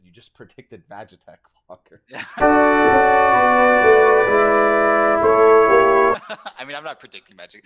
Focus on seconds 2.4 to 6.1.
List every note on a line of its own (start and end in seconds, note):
2.40 2.87 D4
2.40 4.26 F#4
2.40 3.33 A4
2.40 5.20 D5
2.91 3.34 C#4
3.33 3.81 B3
3.33 5.20 B4
3.82 4.26 A3
4.26 5.19 G#3
4.26 6.14 E4
5.21 5.69 A3
5.21 5.67 A4
5.21 6.14 C#5
5.67 6.14 A#3
5.67 6.14 G4